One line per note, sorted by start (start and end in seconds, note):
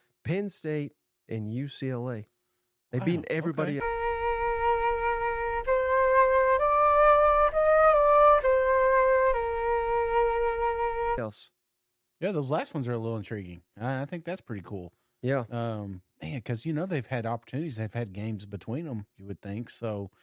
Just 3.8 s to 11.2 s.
3.80 5.63 A#4
5.66 6.58 C5
6.58 7.50 D5
7.52 7.94 D#5
7.94 8.40 D5
8.42 9.33 C5
9.33 11.17 A#4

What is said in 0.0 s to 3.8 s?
Penn State, and UCLA. They've Wow, beaten everybody okay.